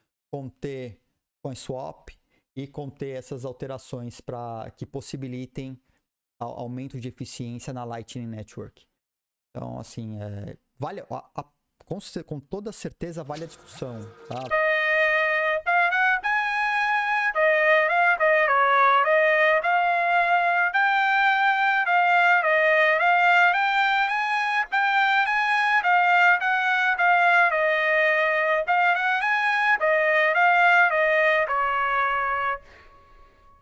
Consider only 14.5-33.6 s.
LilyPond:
\new Staff \with { instrumentName = "trumpet" } { \time 4/4 \tempo 4 = 106 dis''2 f''8 fis''8 gis''4~ | gis''4 dis''4 f''8 dis''8 cis''4 | dis''4 f''2 g''4~ | g''4 f''4 dis''4 f''4 |
g''4 gis''4 g''4 gis''4 | f''4 fis''4 f''4 dis''4~ | dis''4 f''8 fis''8 gis''4 dis''4 | f''4 dis''4 cis''2 | }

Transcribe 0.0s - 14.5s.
conter CoinSwap e conter essas alterações para que possibilitem aumento de eficiência na Lightning Network. Então, assim, é, vale a, a, com, com, toda certeza vale a discussão, tá?